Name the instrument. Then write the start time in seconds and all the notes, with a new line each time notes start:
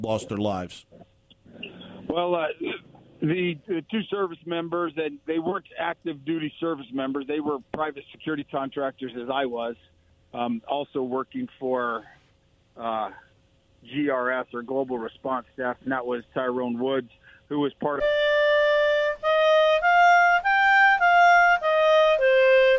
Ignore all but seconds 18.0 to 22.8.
clarinet
18.00 D5
19.22 D#5
19.81 F5
20.43 G5
20.99 F5
21.60 D#5
22.18 C5